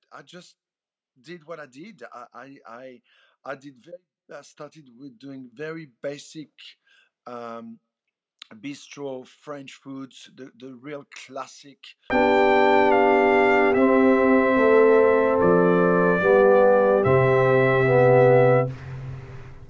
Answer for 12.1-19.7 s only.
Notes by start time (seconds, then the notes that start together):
12.10 B3 D4 G4 G5
12.91 F5
13.74 C4 E5
14.56 A3 A4
15.40 F3 D5
16.20 G3 B3 G4
17.02 C3 C4 E5
17.84 B3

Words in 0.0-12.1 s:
I just did what I did. I I I, I did very. I started with doing very basic um, bistro French foods, the the real classic